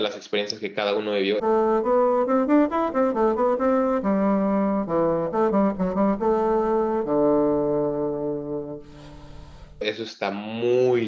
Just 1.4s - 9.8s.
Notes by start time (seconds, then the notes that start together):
1.40 A3
1.82 B3
2.26 C4
2.46 D4
2.70 E4
2.93 C4
3.14 A3
3.35 B3
3.58 C4
4.02 G3
4.86 E3
5.32 A3
5.50 G3
5.78 F#3
5.94 G3
6.19 A3
7.05 D3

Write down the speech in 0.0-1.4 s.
las experiencias que cada uno vivió,